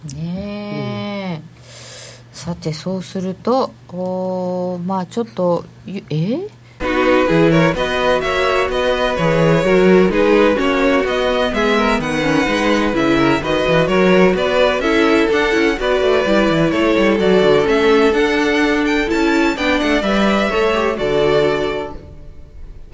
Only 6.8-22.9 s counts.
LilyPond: <<
  \new Staff \with { instrumentName = "violin" } { \time 4/4 \tempo 4 = 127 b'4. cis''8 dis''4 e''4 | dis''4 cis''2 b'4 | cis''4 dis''4 e''4 fis''4~ | fis''4 e''4 dis''4 cis''4 |
d''4 e''4 fis''4 d''4~ | d''4 cis''4 d''4 e''4 | fis''4. g''8 a''4 g''8 fis''8 | e''2 d''2 | }
  \new Staff \with { instrumentName = "violin" } { \time 4/4 fis'4 gis'8 ais'8 b'4 cis''4 | b'2 ais'4 gis'4 | fis'2 gis'8 ais'8 b'4~ | b'4. ais'8 b'4 ais'4 |
b'4 a'2 b'4~ | b'4 a'2.~ | a'2. d''4~ | d''4 cis''4 a'2 | }
  \new Staff \with { instrumentName = "viola" } { \time 4/4 dis'4 e'4 fis'2~ | fis'4 gis'4 fis'4 dis'4 | cis'4 b2~ b8 cis'8 | dis'4 e'4 fis'2~ |
fis'4 e'4 d'8 e'8 fis'4 | e'2 fis'4 cis'4 | d'2 e'4 d'4 | b'4 a'8 g'8 fis'2 | }
  \new Staff \with { instrumentName = "cello" } { \time 4/4 b4 e4 b4 ais4 | b4 e4 fis4 gis4 | ais4 b4 gis4 dis4 | gis4 cis4 dis8 e8 fis4 |
b4 cis'4 d'8 cis'8 b8 a8 | g8 e8 a8 g8 fis8 d8 a4 | d'2 cis'4 b8 a8 | g4 a4 d2 | }
>>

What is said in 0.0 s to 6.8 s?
ねえ、さてそうするとおまあちょっとえ？